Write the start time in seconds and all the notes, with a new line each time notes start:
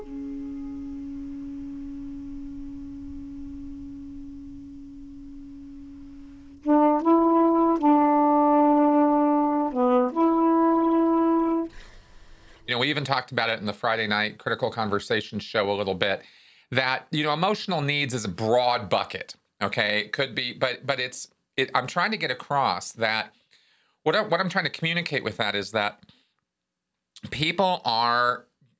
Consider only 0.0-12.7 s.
0.00 C#4
6.63 D4
7.01 E4
7.79 D4
9.72 B3
10.12 E4